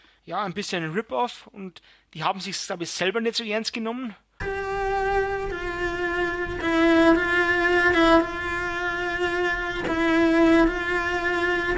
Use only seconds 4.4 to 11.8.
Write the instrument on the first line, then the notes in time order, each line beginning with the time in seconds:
cello
4.41 G4
5.50 F4
6.61 E4
7.15 F4
7.94 E4
8.20 F4
9.87 E4
10.67 F4